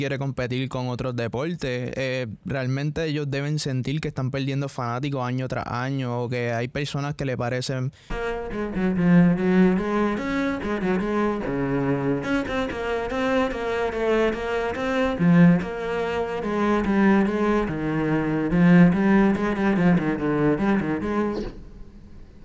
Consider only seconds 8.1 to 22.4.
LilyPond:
\new Staff \with { instrumentName = "cello" } { \time 4/4 \tempo 4 = 144 ais4 gis8 fis8 f4 fis4 | gis4 cis'4 gis8 fis8 gis4 | cis2 cis'8 c'8 ais4 | c'4 ais4 a4 ais4 |
c'4 f4 ais2 | gis4 g4 gis4 dis4~ | dis4 f4 g4 gis8 g8 | f8 dis8 d4 g8 dis8 gis4 | }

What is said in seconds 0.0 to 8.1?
quiere competir con otros deportes. Eh, realmente ellos deben sentir que están perdiendo fanáticos año tras año o que hay personas que le parecen